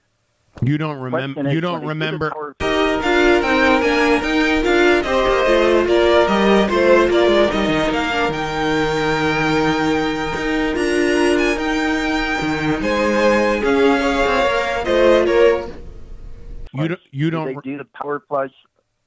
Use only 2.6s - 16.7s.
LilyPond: <<
  \new Staff \with { instrumentName = "violin" } { \time 4/4 \tempo 4 = 147 dis''4 f''4 g''4 gis''4 | g''4 f''4 dis''2 | d''4 dis''4 c''4 d''4 | dis''4 f''4 g''2~ |
g''1 | ais''4. gis''8 g''2~ | g''4 gis''2 f''4~ | f''2 dis''4 cis''4 | }
  \new Staff \with { instrumentName = "violin" } { \time 4/4 ais'1~ | ais'2 c''2 | ais'2 c''4 ais'4~ | ais'1~ |
ais'1~ | ais'1~ | ais'4 c''2 gis'4 | cis''2 c''4 ais'4 | }
  \new Staff \with { instrumentName = "viola" } { \time 4/4 g'4 f'4 dis'4 d'4 | dis'4 f'4 g'4 f'4~ | f'4 g'4 f'2 | dis'4. d'8 dis'2~ |
dis'1 | f'2 dis'2~ | dis'2. cis'4 | gis'4 ais'4 f'2 | }
  \new Staff \with { instrumentName = "cello" } { \time 4/4 dis'4 d'4 c'4 ais4 | dis'4 d'4 c'8 ais8 a4 | ais4 g4 a4 ais8 gis8 | g8 dis8 ais4 dis2~ |
dis2. dis'4 | d'2 dis'2 | dis4 gis2 cis'4~ | cis'8 c'8 ais4 a4 ais4 | }
>>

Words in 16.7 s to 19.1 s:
You don't. You do don't. they do the power flush?